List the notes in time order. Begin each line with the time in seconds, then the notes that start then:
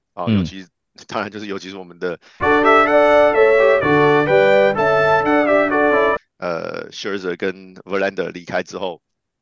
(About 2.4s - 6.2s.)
2.40 D4 F#4 A4 D5
2.62 G4 E5
2.84 A4 D5 F#5
3.34 A3 C#5 E5
3.59 G4
3.81 D3 F#4 A4 D5
4.26 G3 B4 D5 G5
4.74 C#4 A4 E5 A5
5.23 D4 D5 F#5
5.46 G4 E5
5.70 F#4 A4 D5
5.90 C#4 E4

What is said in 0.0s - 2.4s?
啊，尤其、嗯、当然就是，尤其是我们的